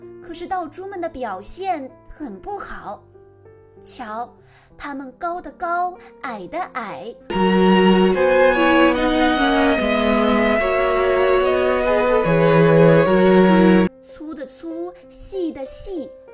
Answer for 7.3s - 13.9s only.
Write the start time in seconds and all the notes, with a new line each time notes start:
7.30 F#3 F#4 A#4 A#5
8.14 B3 C5 G#5
8.54 E4 C#5
8.93 D#4 D#5 F#5
9.36 A#3 C#4
9.77 G#3 B3 E5
10.59 A#3 F#4 C#5
11.40 B3 D#5
11.83 G#4 B4
12.09 A4
12.24 E3 G#4 C#5
13.05 F#3 F#4 A#4
13.47 E4